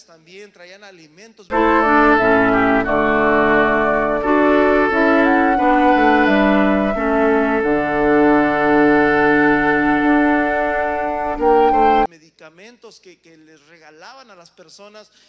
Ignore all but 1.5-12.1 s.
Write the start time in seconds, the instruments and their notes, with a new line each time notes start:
1.50 bassoon A3, clarinet E4, oboe A4, flute C5
1.81 clarinet D4, flute D5
2.17 bassoon A2, clarinet C#4, flute E5
2.52 oboe G4
2.84 bassoon D3, clarinet A3, oboe F#4, flute D5
4.21 bassoon D4, clarinet F#4, oboe A4
4.90 bassoon C#4, clarinet E4, flute E5
5.24 flute F#5
5.56 bassoon B3, clarinet D4, oboe B4
5.95 bassoon A3
6.25 bassoon G3, flute E5
6.94 bassoon A3, clarinet C#4, oboe A4
7.62 bassoon D3, clarinet D4, flute F#5
10.02 bassoon D4
11.37 bassoon A#3, oboe A#4, flute G5
11.71 bassoon A3, oboe C5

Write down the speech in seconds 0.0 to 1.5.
también, traían alimentos,